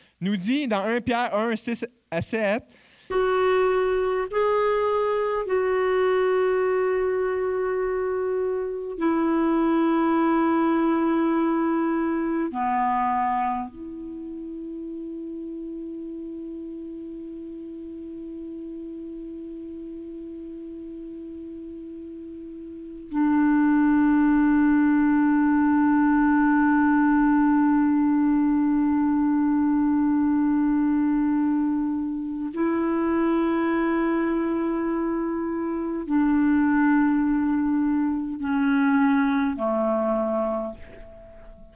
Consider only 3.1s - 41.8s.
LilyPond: \new Staff \with { instrumentName = "clarinet" } { \time 4/4 \tempo 4 = 51 fis'4 gis'4 fis'2~ | fis'4 e'2. | b4 e'2.~ | e'1~ |
e'4 d'2.~ | d'1~ | d'4 e'2. | d'2 cis'4 a4 | }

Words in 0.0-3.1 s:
nous dit dans 1 Pierre 1, 6 à 7,